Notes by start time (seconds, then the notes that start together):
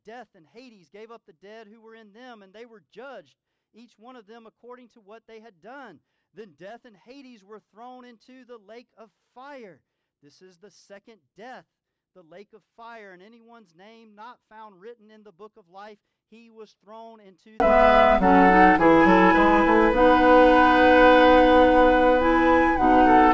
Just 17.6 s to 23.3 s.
17.60 G#3 B3 B4 E5
18.19 F#3 C#4 A4 F#5
18.49 D#4
18.77 E3 E4 G#4 G#5
19.04 F#3 A4
19.33 G#3 B4
19.66 A3
19.91 B3 D#4 F#5
22.20 E4 G#5
22.76 B2 D#4 F#5
23.06 A4